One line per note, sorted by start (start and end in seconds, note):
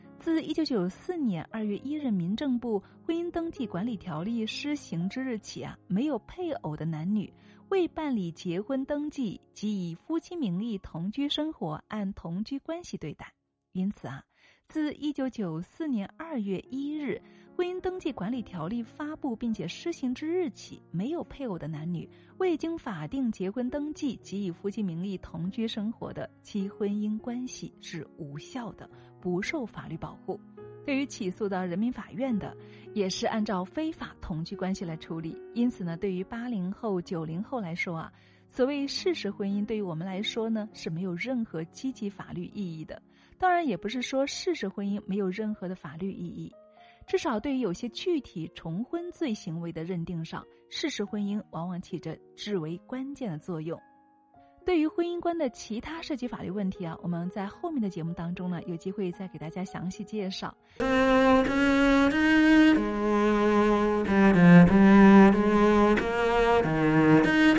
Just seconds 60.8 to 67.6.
60.80 61.45 C4
61.47 62.11 C#4
62.11 62.75 D#4
62.75 64.04 G#3
64.07 64.34 G3
64.34 64.66 F3
64.69 65.32 G3
65.32 65.97 G#3
65.99 66.64 A#3
66.64 67.24 D#3
67.24 67.56 D#4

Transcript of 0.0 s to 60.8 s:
自一九九四年二月一日民政部婚姻登记管理条例施行之日起啊，没有配偶的男女未办理结婚登记即以夫妻名义同居生活，按同居关系对待。因此啊，自一九九四年二月一日婚姻登记管理条例发布并且施行之日起，没有配偶的男女未经法定结婚登记及以夫妻名义同居生活的，其婚姻关系是无效的，不受法律保护。对于起诉到人民法院的，也是按照非法同居关系来处理。因此呢，对于八零后、九零后来说啊。所谓事实婚姻，对于我们来说呢是没有任何积极法律意义的。当然，也不是说事实婚姻没有任何的法律意义，至少对于有些具体重婚罪行为的认定上，事实婚姻往往起着至为关键的作用。对于婚姻观的其他涉及法律问题啊，我们在后面的节目当中呢，有机会再给大家详细介绍。